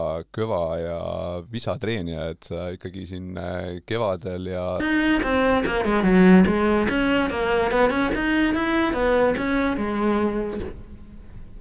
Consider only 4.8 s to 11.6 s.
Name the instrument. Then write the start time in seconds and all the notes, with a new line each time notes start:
cello
4.80 D#4
5.22 C4
5.65 A#3
5.84 G#3
6.03 F#3
6.46 G#3
6.89 C#4
7.30 A#3
7.71 B3
7.90 C#4
8.15 D#4
8.54 E4
8.93 B3
9.37 C#4
9.76 G#3